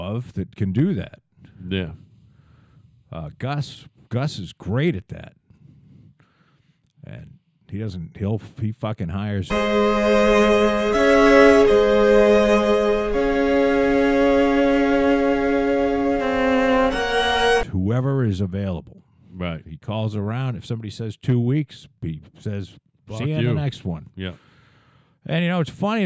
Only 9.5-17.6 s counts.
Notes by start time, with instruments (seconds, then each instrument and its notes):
9.50 cello G#3, viola G#4, violin C5 D#5
10.92 cello C#4, violin C#5 E5
11.67 cello G#3, violin C5 D#5
13.11 cello C#4, violin C#5 F5
16.20 cello C4
16.90 cello A#3, viola A#4, violin F#5